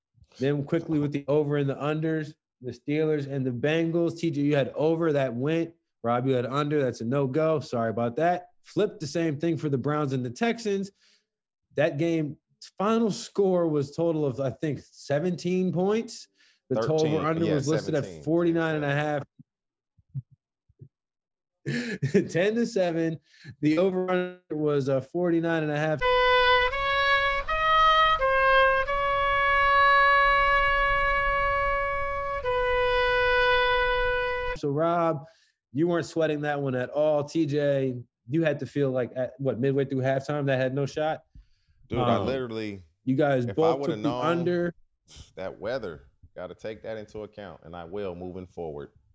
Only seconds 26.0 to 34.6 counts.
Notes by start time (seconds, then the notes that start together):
26.00 B4
26.71 C#5
27.47 D#5
28.19 C5
28.86 C#5
32.43 B4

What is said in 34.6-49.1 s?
So Rob, you weren't sweating that one at all. TJ, you had to feel like at what midway through halftime that had no shot. Dude, um, I literally you guys both took the under. That weather. Got to take that into account, and I will moving forward.